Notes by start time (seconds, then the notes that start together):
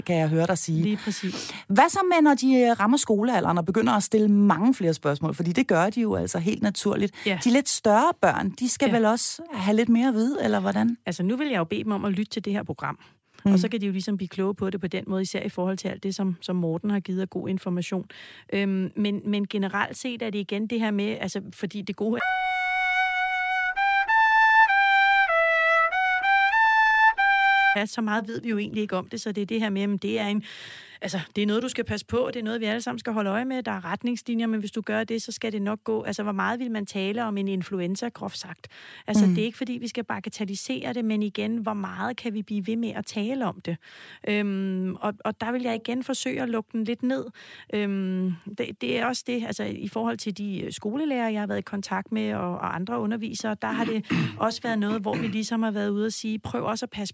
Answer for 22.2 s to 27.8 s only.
22.20 F#5
23.75 G5
24.07 A5
24.68 G5
25.28 E5
25.91 F#5
26.22 G5
26.51 A5
27.17 G5